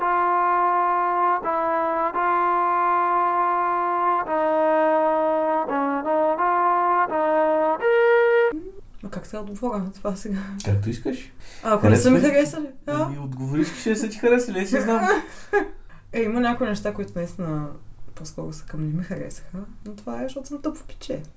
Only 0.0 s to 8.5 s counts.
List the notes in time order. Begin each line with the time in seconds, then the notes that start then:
0.00 F4
1.43 E4
2.14 F4
4.25 D#4
5.69 C#4
6.04 D#4
6.37 F4
7.08 D#4
7.80 A#4